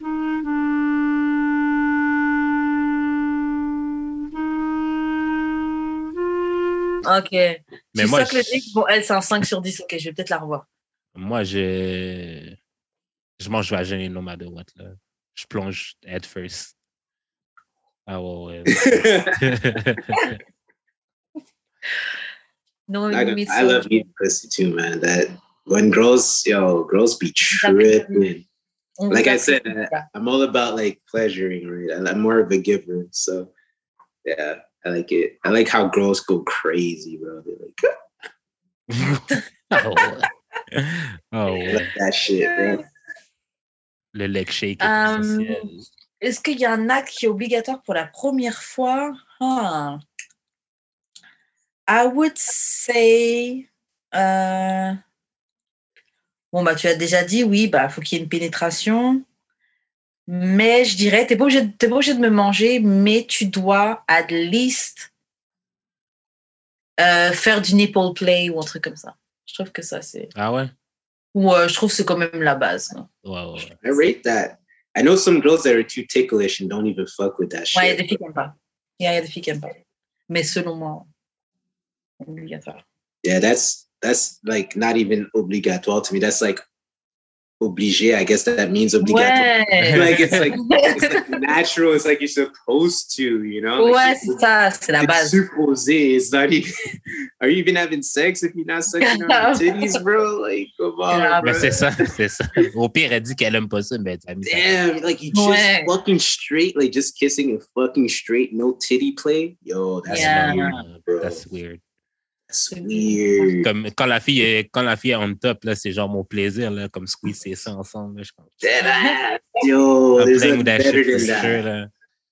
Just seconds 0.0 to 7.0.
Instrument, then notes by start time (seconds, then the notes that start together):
clarinet
0.00 D#4
0.42 D4
4.32 D#4
6.13 F4